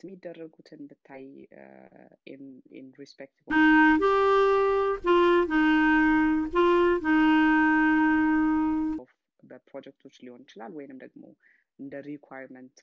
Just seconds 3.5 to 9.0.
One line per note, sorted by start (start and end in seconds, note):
3.50 3.99 D#4
3.99 4.99 G4
5.03 5.47 F4
5.47 6.47 D#4
6.52 7.00 F4
7.00 8.98 D#4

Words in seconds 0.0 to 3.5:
የሚደረጉትን ብታይ ኢን ሪስፔክቲቭ